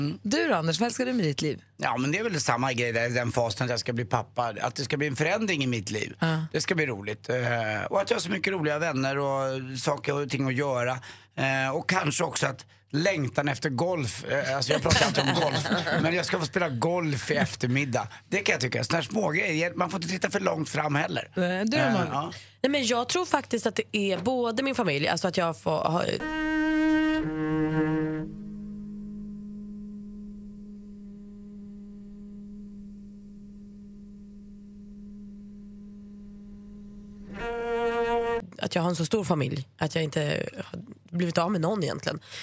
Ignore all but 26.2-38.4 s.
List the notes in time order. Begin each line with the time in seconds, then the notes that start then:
26.20 D#4
27.23 D#3
28.22 G#3
37.39 A#3